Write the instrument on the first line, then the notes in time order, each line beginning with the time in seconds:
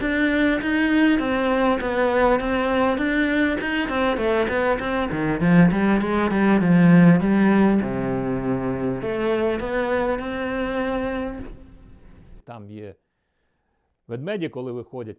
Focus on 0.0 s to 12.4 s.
cello
0.00 D4
0.61 D#4
1.18 C4
1.80 B3
2.39 C4
2.97 D4
3.61 D#4
3.88 C4
4.17 A3
4.48 B3
4.79 C4
5.11 D#3
5.40 F3
5.71 G3
6.01 G#3
6.31 G3
6.60 F3
7.20 G3
7.81 C3
9.01 A3
9.59 B3
10.19 C4